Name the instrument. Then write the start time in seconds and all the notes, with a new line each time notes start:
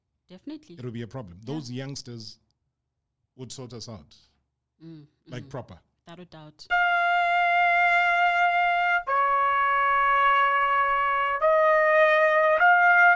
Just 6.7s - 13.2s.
trumpet
6.70 F5
9.06 C#5
11.41 D#5
12.59 F5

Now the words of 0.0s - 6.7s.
Definitely. It would be a problem. Yeah. Those youngsters would sort us out, Mm, like mm. proper. Without a doubt.